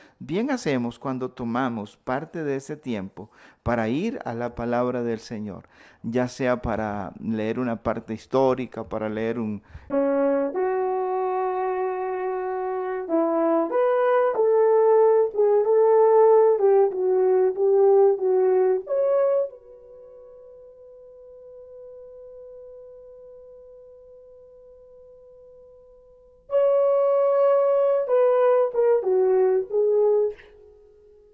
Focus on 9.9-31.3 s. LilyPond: \new Staff \with { instrumentName = "horn" } { \time 4/4 \tempo 4 = 94 cis'4 fis'2.~ | fis'4 e'4 b'4 a'4~ | a'8 gis'8 a'4. g'8 fis'4 | g'4 fis'4 cis''4 b'4~ |
b'1~ | b'1~ | b'2 cis''2~ | cis''8 b'4 ais'8 fis'4 gis'4 | }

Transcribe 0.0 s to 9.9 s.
bien hacemos cuando tomamos parte de ese tiempo para ir a la palabra del Señor, ya sea para leer una parte histórica, para leer un,